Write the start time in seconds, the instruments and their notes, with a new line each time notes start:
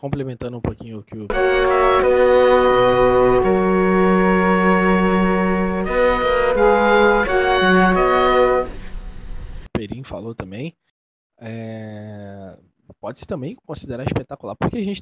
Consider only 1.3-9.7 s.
1.30 cello A#3, saxophone F#4, flute C#5, oboe F#5
1.69 oboe E5
2.01 cello B3, flute B4, oboe D#5
2.70 cello B2
3.43 cello F#3, flute A#4, oboe C#5
5.84 cello B3, flute B4, oboe D#5
6.21 cello A#3
6.54 cello G#3, saxophone G#4, oboe F5
7.25 cello A#3, saxophone F#4, flute C#5, oboe F#5
7.60 cello F#3
7.94 cello B3, oboe D#5
8.30 flute B4